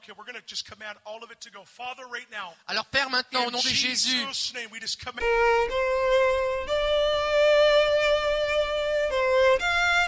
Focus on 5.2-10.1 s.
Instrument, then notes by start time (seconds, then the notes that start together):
violin
5.20 A#4
5.69 C5
6.67 D5
9.10 C5
9.59 F5